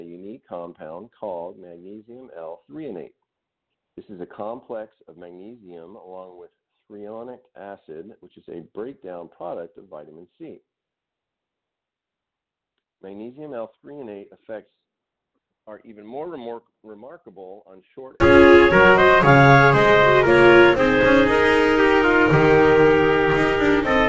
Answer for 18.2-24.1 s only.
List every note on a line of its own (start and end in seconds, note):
18.20 18.70 C#4
18.20 18.70 F4
18.20 18.71 G#4
18.20 18.96 C#5
18.70 19.22 F#3
18.70 19.21 F#4
18.70 18.97 A#4
18.96 19.23 C5
18.96 19.22 D#5
19.21 19.74 C#3
19.21 19.98 G#4
19.21 19.73 C#5
19.21 19.73 F5
19.73 20.25 G#3
19.73 20.22 C5
19.73 20.25 D#5
20.02 20.25 F#4
20.22 20.75 A#3
20.22 20.76 F4
20.22 20.73 A#4
20.22 20.77 C#5
20.75 21.01 C4
20.75 24.08 D#4
20.75 21.78 G#4
20.75 21.28 C5
21.03 21.27 C#4
21.27 22.29 D#4
21.27 23.84 A#4
21.78 22.03 G4
22.03 22.29 F4
22.31 23.33 D#3
22.31 23.85 G4
23.35 23.59 D#4
23.59 23.83 D4
23.83 24.08 C4
23.83 24.08 A4
23.83 24.08 D#5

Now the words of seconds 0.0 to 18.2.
a unique compound called magnesium L-threonate. This is a complex of magnesium along with threonic acid, which is a breakdown product of vitamin C. Magnesium L-threonate effects are even more remor- remarkable on short